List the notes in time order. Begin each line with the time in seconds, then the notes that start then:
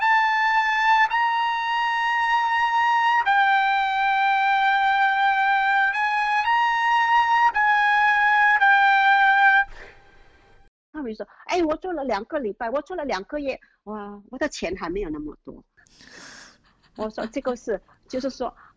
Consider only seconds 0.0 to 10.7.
0.00 A5
1.10 A#5
3.25 G5
5.93 G#5
6.44 A#5
7.53 G#5
8.60 G5